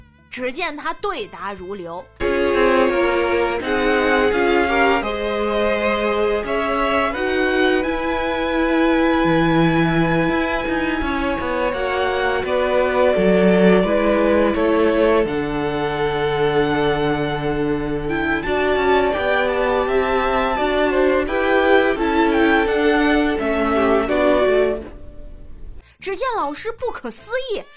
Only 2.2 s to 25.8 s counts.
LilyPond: <<
  \new Staff \with { instrumentName = "violin" } { \time 4/4 \tempo 4 = 85 cis''2 fis''4 f''4 | dis''2 e''4 fis''4 | gis''1~ | gis''4. fis''4 d''4.~ |
d''4. cis''4 fis''4.~ | fis''2~ fis''8 g''8 a''4 | g''8 a''2~ a''8 g''4 | a''8 g''8 fis''4 e''4 d''4 | }
  \new Staff \with { instrumentName = "violin" } { \time 4/4 gis'4 ais'4 gis'4. ais'8 | c''2 cis''4 b'4~ | b'1~ | b'8 cis''2 b'4 a'8~ |
a'8 b'4 a'2~ a'8~ | a'2. d''4~ | d''4 e''4 d''8 c''8 b'4 | a'2~ a'8 g'8 fis'4 | }
  \new Staff \with { instrumentName = "viola" } { \time 4/4 f'2 dis'4 f'8 g'8 | gis'2. fis'4 | e'1~ | e'4. fis'2~ fis'8~ |
fis'8 e'2 d'4.~ | d'2~ d'8 e'8 fis'4 | g'2 fis'4 g'4 | e'4 d'4 cis'4 d'8 fis'8 | }
  \new Staff \with { instrumentName = "cello" } { \time 4/4 cis'8 c'8 ais4 c'4 cis'4 | gis2 cis'4 dis'4 | e'2 e4. e'8 | dis'8 cis'8 b8 ais4 b4 fis8~ |
fis8 gis4 a4 d4.~ | d2. d'8 cis'8 | b4 c'4 d'4 e'4 | cis'4 d'4 a4 b8 a8 | }
>>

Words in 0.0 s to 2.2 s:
只见他对答如流，